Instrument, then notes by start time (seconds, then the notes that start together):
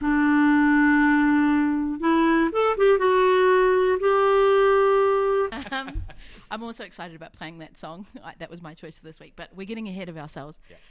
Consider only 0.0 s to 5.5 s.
clarinet
0.01 D4
2.00 E4
2.52 A4
2.77 G4
2.98 F#4
3.99 G4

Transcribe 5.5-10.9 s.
Um, I'm also excited about playing that song. I, that was my choice for this week, but we're getting ahead of ourselves Yeah.